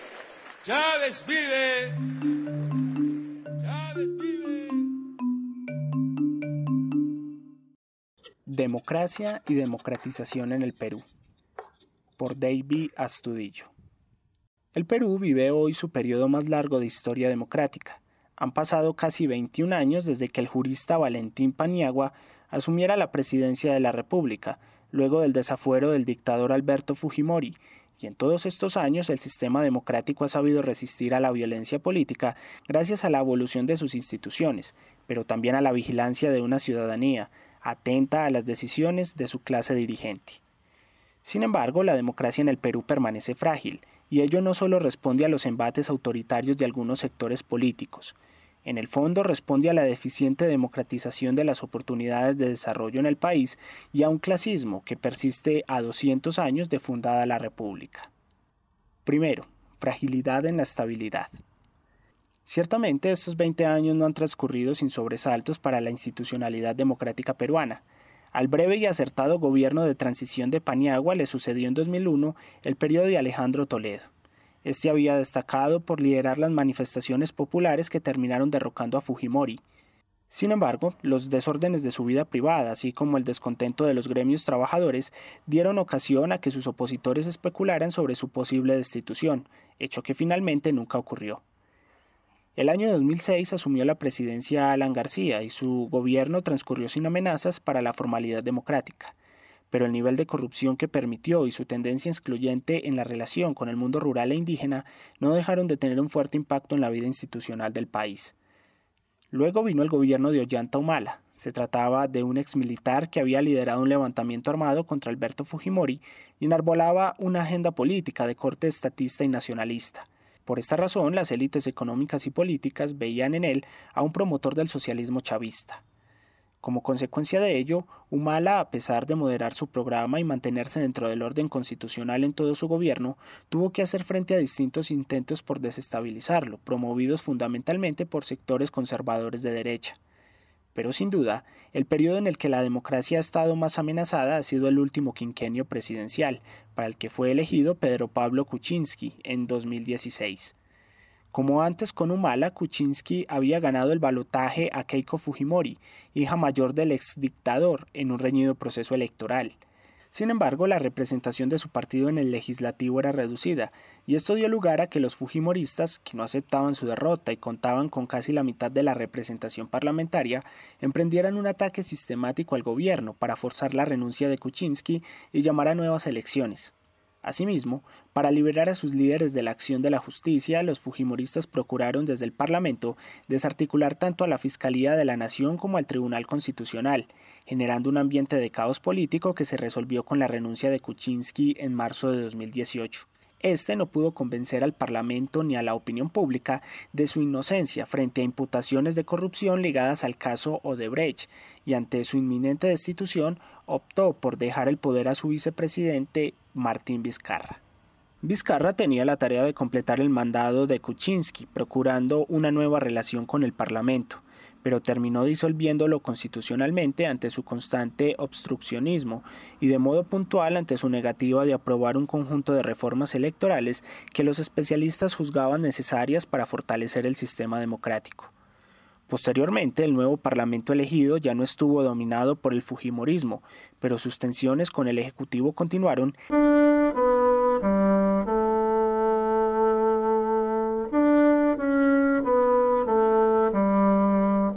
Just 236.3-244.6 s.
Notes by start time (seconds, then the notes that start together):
236.30 D4
236.94 B3
237.61 G3
238.25 A3
240.91 D4
241.57 C#4
242.23 B3
242.85 A3
243.52 G3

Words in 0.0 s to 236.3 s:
Vive. Vive. Democracia y democratización en el Perú. Por David Astudillo. El Perú vive hoy su periodo más largo de historia democrática. Han pasado casi 21 años desde que el jurista Valentín Paniagua asumiera la presidencia de la República, luego del desafuero del dictador Alberto Fujimori, y en todos estos años el sistema democrático ha sabido resistir a la violencia política gracias a la evolución de sus instituciones, pero también a la vigilancia de una ciudadanía atenta a las decisiones de su clase dirigente. Sin embargo, la democracia en el Perú permanece frágil, y ello no solo responde a los embates autoritarios de algunos sectores políticos, en el fondo responde a la deficiente democratización de las oportunidades de desarrollo en el país y a un clasismo que persiste a 200 años de fundada la República. Primero, fragilidad en la estabilidad. Ciertamente estos 20 años no han transcurrido sin sobresaltos para la institucionalidad democrática peruana. Al breve y acertado gobierno de transición de Paniagua le sucedió en 2001 el periodo de Alejandro Toledo. Este había destacado por liderar las manifestaciones populares que terminaron derrocando a Fujimori. Sin embargo, los desórdenes de su vida privada, así como el descontento de los gremios trabajadores, dieron ocasión a que sus opositores especularan sobre su posible destitución, hecho que finalmente nunca ocurrió. El año 2006 asumió la presidencia Alan García y su gobierno transcurrió sin amenazas para la formalidad democrática pero el nivel de corrupción que permitió y su tendencia excluyente en la relación con el mundo rural e indígena no dejaron de tener un fuerte impacto en la vida institucional del país. Luego vino el gobierno de Ollanta Humala. Se trataba de un exmilitar que había liderado un levantamiento armado contra Alberto Fujimori y enarbolaba una agenda política de corte estatista y nacionalista. Por esta razón, las élites económicas y políticas veían en él a un promotor del socialismo chavista. Como consecuencia de ello, Humala, a pesar de moderar su programa y mantenerse dentro del orden constitucional en todo su gobierno, tuvo que hacer frente a distintos intentos por desestabilizarlo, promovidos fundamentalmente por sectores conservadores de derecha. Pero sin duda, el periodo en el que la democracia ha estado más amenazada ha sido el último quinquenio presidencial, para el que fue elegido Pedro Pablo Kuczynski en 2016. Como antes con Humala, Kuczynski había ganado el balotaje a Keiko Fujimori, hija mayor del exdictador, en un reñido proceso electoral. Sin embargo, la representación de su partido en el legislativo era reducida, y esto dio lugar a que los fujimoristas, que no aceptaban su derrota y contaban con casi la mitad de la representación parlamentaria, emprendieran un ataque sistemático al gobierno para forzar la renuncia de Kuczynski y llamar a nuevas elecciones. Asimismo, para liberar a sus líderes de la acción de la justicia, los fujimoristas procuraron desde el Parlamento desarticular tanto a la Fiscalía de la Nación como al Tribunal Constitucional, generando un ambiente de caos político que se resolvió con la renuncia de Kuczynski en marzo de 2018. Este no pudo convencer al Parlamento ni a la opinión pública de su inocencia frente a imputaciones de corrupción ligadas al caso Odebrecht y ante su inminente destitución optó por dejar el poder a su vicepresidente Martín Vizcarra. Vizcarra tenía la tarea de completar el mandado de Kuczynski, procurando una nueva relación con el Parlamento, pero terminó disolviéndolo constitucionalmente ante su constante obstruccionismo y de modo puntual ante su negativa de aprobar un conjunto de reformas electorales que los especialistas juzgaban necesarias para fortalecer el sistema democrático. Posteriormente, el nuevo Parlamento elegido ya no estuvo dominado por el Fujimorismo, pero sus tensiones con el Ejecutivo continuaron